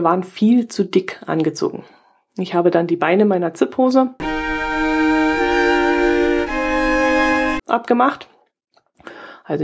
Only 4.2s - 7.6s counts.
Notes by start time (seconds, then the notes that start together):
4.20 D#4 A#4 G5
5.35 D4 F4
6.46 C4 D#4 C5 G#5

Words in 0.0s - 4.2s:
waren viel zu dick angezogen. Ich habe dann die Beine meiner Zipphose